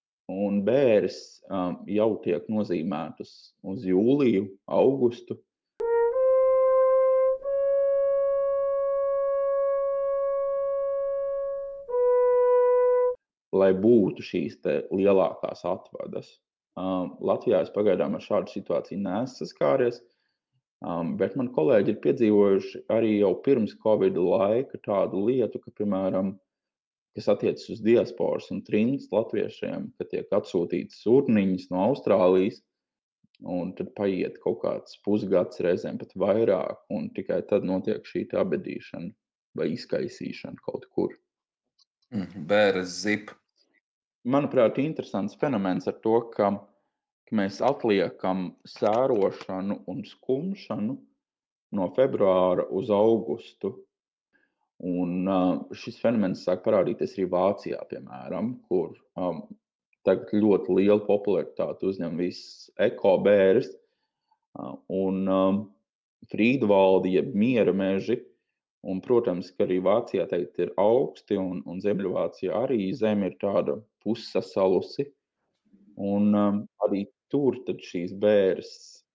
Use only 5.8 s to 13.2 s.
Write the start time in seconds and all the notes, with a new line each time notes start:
5.80 A#4
6.12 C5
7.41 C#5
11.88 B4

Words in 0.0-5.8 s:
un bērns um, jau tiek nozīmētas uz jūliju, augustu,